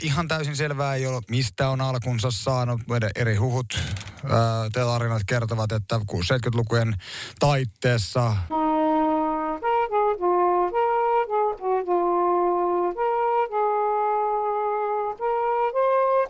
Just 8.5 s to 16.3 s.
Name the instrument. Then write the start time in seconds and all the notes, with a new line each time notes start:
saxophone
8.50 D#4
9.61 A#4
9.88 G#4
10.16 F4
10.71 A#4
11.26 G#4
11.58 F#4
11.83 F4
12.94 A#4
13.48 G#4
15.18 A#4
15.72 C5